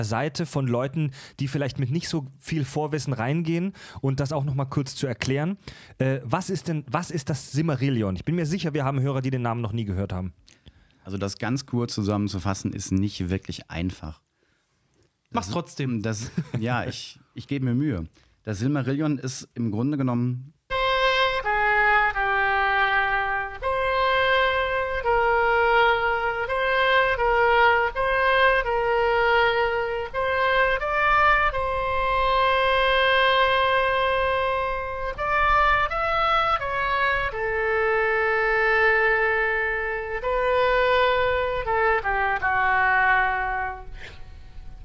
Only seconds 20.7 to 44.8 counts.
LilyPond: \new Staff \with { instrumentName = "oboe" } { \time 4/4 \tempo 4 = 83 c''4 gis'4 g'2 | c''2 ais'2 | c''4 ais'4 c''4 ais'4~ | ais'4 c''4 d''4 c''4~ |
c''1 | d''4 e''4 cis''4 a'4~ | a'2. b'4~ | b'4 a'8 g'8 fis'2 | }